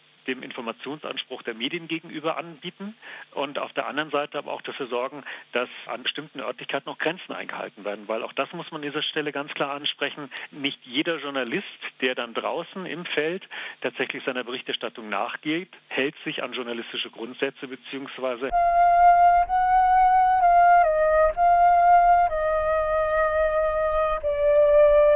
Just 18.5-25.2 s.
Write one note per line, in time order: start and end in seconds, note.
18.50 19.45 F5
19.46 20.41 F#5
20.41 20.83 F5
20.83 21.31 D#5
21.35 22.29 F5
22.29 24.19 D#5
24.22 25.15 D5